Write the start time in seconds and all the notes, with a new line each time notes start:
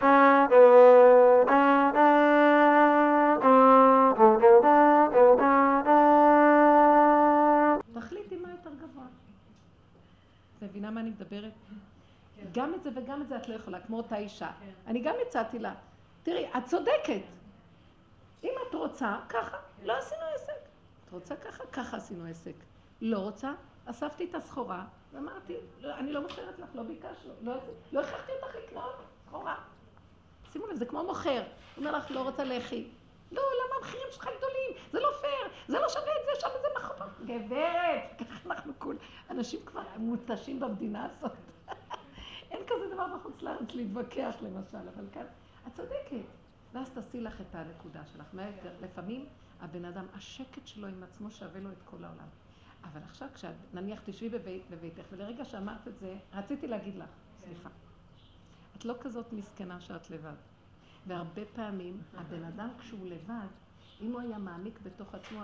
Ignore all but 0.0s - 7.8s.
0.01 C#4
0.49 B3
1.48 C#4
1.94 D4
3.42 C4
4.16 A3
4.39 A#3
4.61 D4
5.13 B3
5.39 C#4
5.84 D4